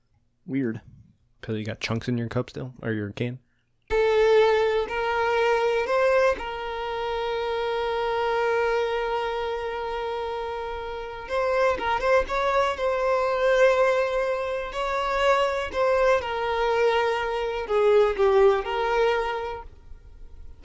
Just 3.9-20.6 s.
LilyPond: \new Staff \with { instrumentName = "violin" } { \time 4/4 \tempo 4 = 122 a'2 ais'2 | c''4 ais'2.~ | ais'1~ | ais'2. c''4 |
ais'8 c''8 cis''4 c''2~ | c''2 cis''2 | c''4 ais'2. | gis'4 g'4 ais'2 | }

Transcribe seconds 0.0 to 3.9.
weird. Pale, you got chunks in your cup still, or your can?